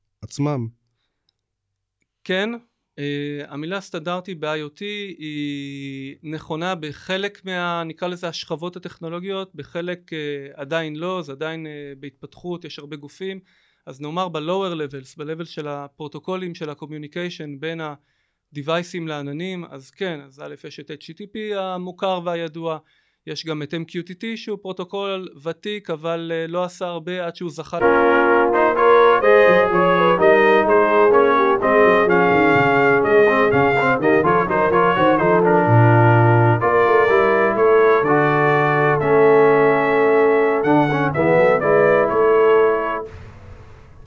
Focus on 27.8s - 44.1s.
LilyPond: <<
  \new Staff \with { instrumentName = "trumpet" } { \time 4/4 \tempo 4 = 126 ais'4. c''8 cis''4 dis''4 | cis''4 dis''4 c''4 cis''4 | dis''4 f''2 dis''4 | f''4 dis''8 cis''8 c''8 cis''4 c''8 |
ais'2~ ais'8 d''4.~ | d''8 cis''4 d''2 e''8~ | e''2. fis''4 | e''4 d''4 cis''2 | }
  \new Staff \with { instrumentName = "horn" } { \time 4/4 f'2 ais'4 c''4 | cis''8 b'8 ais'4 gis'4. g'8 | gis'1~ | gis'4 g'8 a'8 ais'4 c''8 a'8~ |
a'8 f'2 ais'4.~ | ais'8 a'2.~ a'8~ | a'1 | gis'8 a'8 b'4 a'2 | }
  \new Staff \with { instrumentName = "trombone" } { \time 4/4 cis'4. dis'8 f'4 gis'4~ | gis'4 dis'2 cis'4 | c'4 cis'2~ cis'8 c'8 | cis'8 c'8 ais8 f'8 dis'8 f'8 fis'8 dis'8 |
d'2~ d'8 f'4 e'8~ | e'4. fis'2 cis'8~ | cis'2. d'8 cis'8 | b4 e'2. | }
  \new Staff \with { instrumentName = "tuba" } { \time 4/4 ais2. gis8 fis8 | f4 g4 gis4 ais4 | gis8 fis8 f8 dis8 cis4 gis4 | cis4 dis8 f8 fis8 f8 dis8 f8~ |
f8 ais,2 ais8 a8 g8~ | g8 a4 d2 a8~ | a2. d4 | e8 fis8 gis4 a2 | }
>>